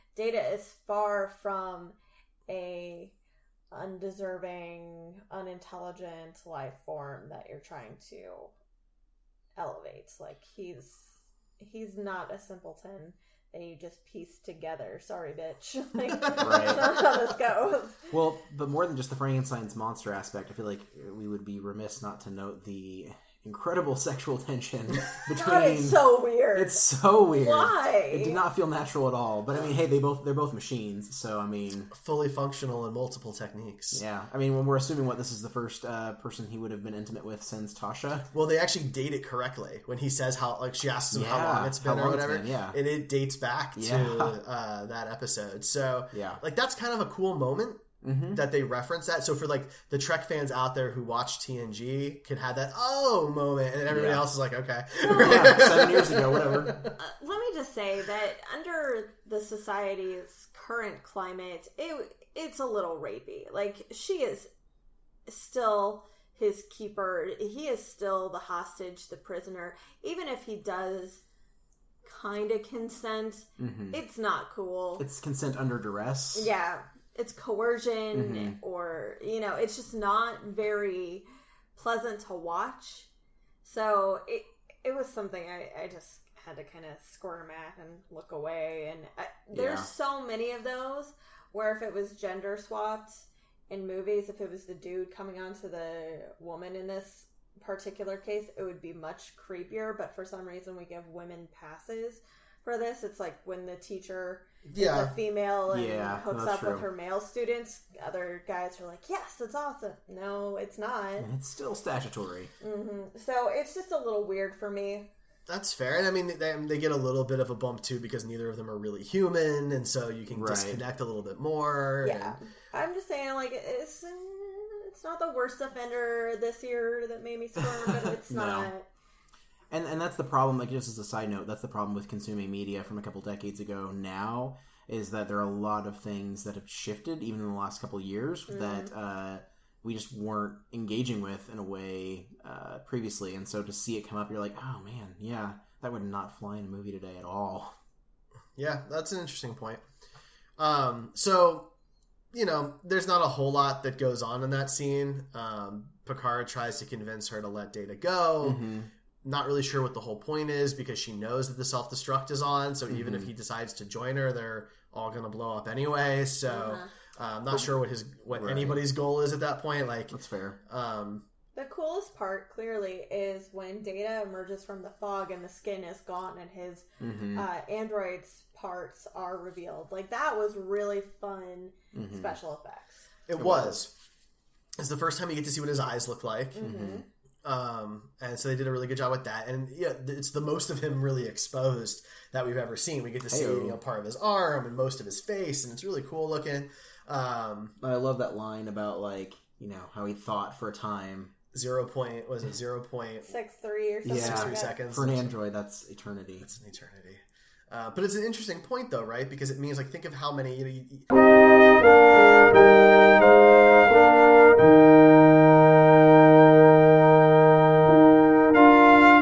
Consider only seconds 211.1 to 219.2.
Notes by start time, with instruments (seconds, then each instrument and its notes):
211.10 tuba C4, trombone D#4, horn G4, trumpet D#5
211.81 tuba A#3, trombone D4, horn A#4, trumpet F5
212.14 tuba G#3
212.51 tuba G3, trombone D#4, trumpet G5
213.19 tuba G#3, horn C5, trumpet F5
213.86 tuba A#3, horn A#4
213.93 trombone D4
214.57 tuba D#3, trombone D#4, trumpet G5
217.88 tuba D#4
218.53 tuba D4, trombone F4, trumpet F5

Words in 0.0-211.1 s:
Data is far from a undeserving, unintelligent life form that you're trying to elevate. Like he's he's not a simpleton that you just piece together. Sorry, bitch. Like, that's not how this goes. Well, but more than just the Frankenstein's monster aspect, I feel like we would be remiss not to note the incredible sexual tension between. God, it's so weird. It's so weird. Why? It did not feel natural at all. But I mean, hey, they both they're both machines, so I mean, Fully functional in multiple techniques. yeah. I mean, when we're assuming what this is the first uh, person he would have been intimate with since Tasha. Well, they actually date it correctly when he says how, like, she asks him how long it's been or long it's whatever. been, yeah. and it dates back to Yeah. uh, that episode. So, Yeah. like, that's kind of a cool moment Mm-hmm. that they reference that. So, for like the Trek fans out there who watch TNG, can have that oh moment, and everybody Yeah. else is like, okay, Yeah, seven years ago, whatever. let me just say that under the society's current climate, it it's a little rapey. Like she is still his keeper. He is still the hostage, the prisoner. Even if he does kind of consent, it's not cool. Mm-hmm. It's consent under duress. yeah, it's coercion Mm-hmm. or you know, it's just not very pleasant to watch. So it it was something I, I just had to kind of squirm at and look away. And I, there's Yeah. so many of those where if it was gender swapped in movies, if it was the dude coming on to the woman in this particular case, it would be much creepier. But for some reason, we give women passes for this. It's like when the teacher Yeah. a female and Yeah, hooks that's up with her male students. Other guys are like, "Yes, that's awesome." No, it's not. It's still statutory. Mm-hmm. So it's just a little weird for me. That's fair. And I mean, they, they get a little bit of a bump too because neither of them are really human, and so you can Right. disconnect a little bit more. Yeah, and- I'm just saying, like, it's it's not the worst offender this year that made me squirm, but it's No. not. And and that's the problem. Like just as a side note, that's the problem with consuming media from a couple decades ago. Now is that there are a lot of things that have shifted, even in the last couple of years, that uh, we just weren't engaging with in a way uh, previously. And so to see it come up, you're like, oh man, yeah, that would not fly in a movie today at all. Yeah, that's an interesting point. Um, so, you know, there's not a whole lot that goes on in that scene. Um, Picard tries to convince her to let Data go. Not really sure what the whole point is because she knows that the self destruct is on. So even if mm-hmm. he decides to join her, they're all going to blow up anyway. So uh-huh. uh, I'm not sure what his what Right. anybody's goal is at that point. Like, That's fair. um, The coolest part, clearly, is when Data emerges from the fog and the skin is gone and his mm-hmm. uh, android's parts are revealed. Like that was really fun mm-hmm. special effects. It was. It's the first time you get to see what his eyes look like. Um, and so they did a really good job with that. And yeah, it's the most of him really exposed that we've ever seen. We get to see Heyo. you know part of his arm and most of his face, and it's really cool looking. Um, I love that line about like you know how he thought for a time. zero point was it zero point Six three or something. Yeah. like three that. seconds For an android, that's eternity. It's an eternity. Uh, but it's an interesting point, though, right? Because it means, like, think of how many you know you,